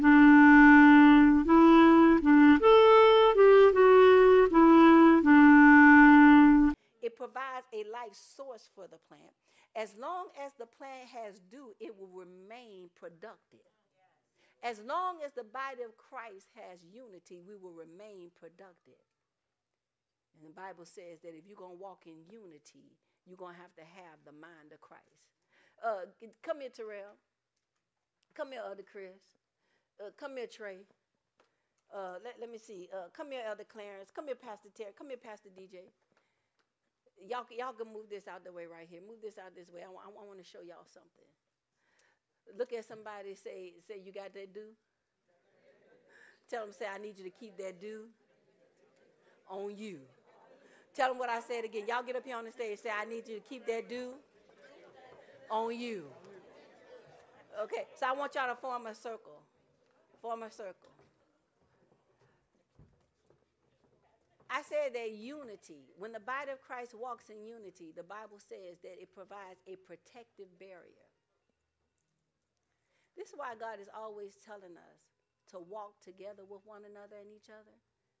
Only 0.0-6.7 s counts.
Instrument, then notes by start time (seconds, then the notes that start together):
clarinet
0.00 D4
1.44 E4
2.21 D4
2.59 A4
3.34 G4
3.72 F#4
4.50 E4
5.22 D4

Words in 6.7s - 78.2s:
It provides a life source for the plant. As long as the plant has dew, it will remain productive. As long as the body of Christ has unity, we will remain productive. And the Bible says that if you're going to walk in unity, you're going to have to have the mind of Christ. Uh, come here, Terrell. Come here, Elder Chris. Uh, come here, Trey. Uh, let, let me see. Uh, come here, Elder Clarence. Come here, Pastor Terry. Come here, Pastor DJ. Y'all, y'all can move this out the way right here. Move this out this way. I, I, I want to show y'all something. Look at somebody. Say, say, you got that dew. Tell them, say, I need you to keep that dew on you. Tell them what I said again. Y'all get up here on the stage. Say, I need you to keep that dew on you. Okay, so I want y'all to form a circle. Form a circle. I said that unity, when the body of Christ walks in unity, the Bible says that it provides a protective barrier. This is why God is always telling us to walk together with one another and each other.